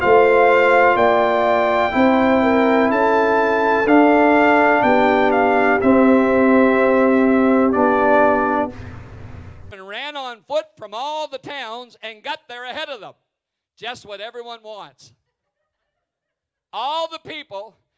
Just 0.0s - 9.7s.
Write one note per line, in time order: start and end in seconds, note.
0.00 0.96 A3
0.00 1.91 F4
0.00 0.96 C5
0.00 0.96 F5
0.96 1.92 A#3
0.96 1.92 D5
0.96 2.90 G5
1.91 2.90 C4
1.91 3.85 E4
1.91 2.42 C5
2.42 2.89 A#4
2.89 3.85 C#4
2.89 4.83 A4
2.89 3.87 A5
3.85 4.82 D4
3.85 5.81 D4
3.85 4.82 F5
4.82 5.80 B3
4.82 8.71 G4
4.82 5.31 G5
5.31 5.79 F5
5.80 7.73 C4
5.80 7.75 C4
5.80 7.72 E5
7.72 8.71 B3
7.72 8.70 D4
7.72 8.69 D5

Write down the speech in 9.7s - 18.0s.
and ran on foot from all the towns and got there ahead of them. Just what everyone wants. All the people